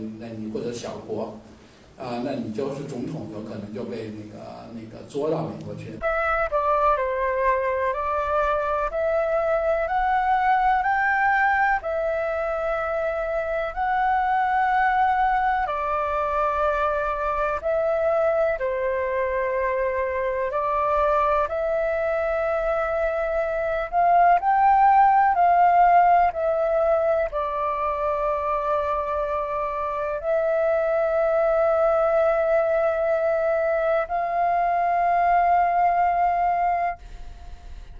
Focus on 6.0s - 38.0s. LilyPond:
\new Staff \with { instrumentName = "flute" } { \time 4/4 \tempo 4 = 62 e''8 d''8 c''4 d''4 e''4 | fis''4 g''4 e''2 | fis''2 d''2 | e''4 c''2 d''4 |
e''2~ e''8 f''8 g''4 | f''4 e''4 d''2~ | d''4 e''2.~ | e''4 f''2. | }